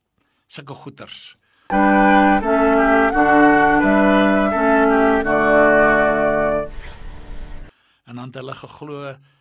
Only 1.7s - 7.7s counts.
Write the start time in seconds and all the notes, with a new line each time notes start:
1.70 G3 D4 B4 G5
2.40 A3 C#4 A4 E5
2.76 G4
3.10 D3 D4 F#4 F#5
3.79 G3 B4 E5
4.50 A3 C#4 A4
4.89 G4
5.22 D3 A3 F#4 D5